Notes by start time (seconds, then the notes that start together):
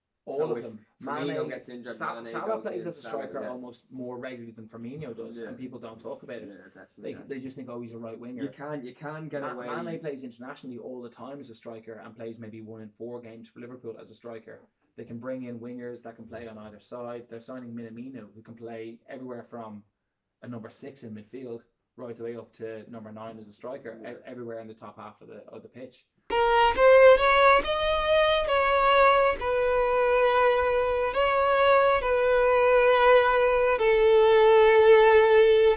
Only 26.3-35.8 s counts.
26.30 A#4
26.76 C5
27.17 C#5
27.64 D#5
28.47 C#5
29.40 B4
31.13 C#5
32.02 B4
33.78 A4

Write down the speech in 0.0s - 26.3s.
all So of them. Firmino Mane, gets injured, Sa- Mane Salah plays in, as a Salah, striker yeah. almost more regularly than Firmino does, Yeah. and people don't talk about it. Yeah. They, they just think, oh, he's a right winger. You can you can get Ma- away. Mane plays internationally all the time as a striker and plays maybe one in four games for Liverpool as a striker. They can bring in wingers that can play on either side. They're signing Minamino, who can play everywhere from a number six in midfield right the way up to number nine as a striker, everywhere in the top half of the of the pitch.